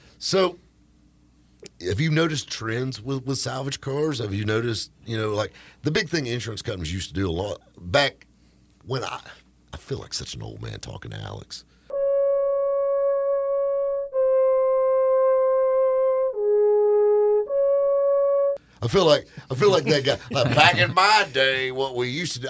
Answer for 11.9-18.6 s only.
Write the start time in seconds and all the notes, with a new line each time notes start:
11.90 C#5
14.12 C5
16.33 G#4
17.46 C#5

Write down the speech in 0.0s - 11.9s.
So, have you noticed trends with, with salvage cars? Have you noticed, you know, like the big thing insurance companies used to do a lot back when I, I feel like such an old man talking to Alex.